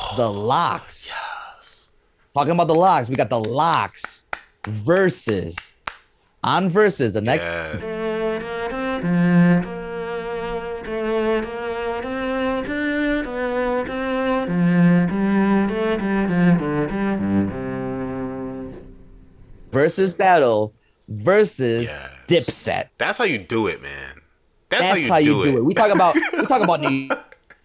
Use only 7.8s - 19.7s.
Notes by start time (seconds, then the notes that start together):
7.80 A3
8.41 A#3
8.70 C4
9.02 F3
9.63 A#3
10.86 A3
11.43 A#3
12.03 C4
12.66 D4
13.24 B3
13.87 C4
14.47 F3
15.10 G3
15.69 A3
16.00 G3
16.28 F3
16.59 D3
16.90 G3
17.18 G2
17.50 C3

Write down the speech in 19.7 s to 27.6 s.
versus battle versus Yes. Dipset. That's how you do it, man. That's, That's, how you, do, it. We talk about we talk about New